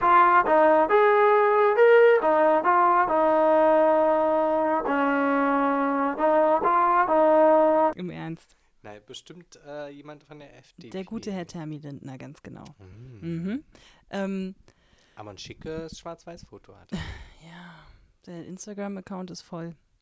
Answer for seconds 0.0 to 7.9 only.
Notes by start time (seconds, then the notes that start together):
0.01 F4
0.46 D#4
0.89 G#4
1.76 A#4
2.21 D#4
2.64 F4
3.08 D#4
4.86 C#4
6.17 D#4
6.63 F4
7.07 D#4